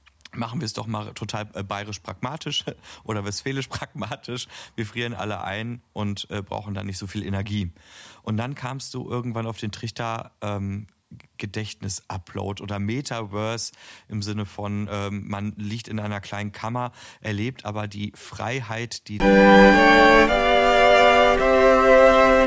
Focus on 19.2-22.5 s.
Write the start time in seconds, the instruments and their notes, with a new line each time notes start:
19.20 cello G3, viola D4, violin B4 G5
19.73 cello A3, violin C#5
20.27 cello B3, viola G4, violin D5 F5
21.39 cello C4, violin C5 E5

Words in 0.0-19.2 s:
machen wir es doch mal total äh, bayerisch pragmatisch oder westfälisch pragmatisch. Wir frieren alle ein und äh, brauchen dann nicht so viel Energie. Und dann kamst du irgendwann auf den Trichter ähm, Gedächtnis-Upload oder Metaverse im Sinne von, ähm, man liegt in einer kleinen Kammer, erlebt aber die Freiheit, die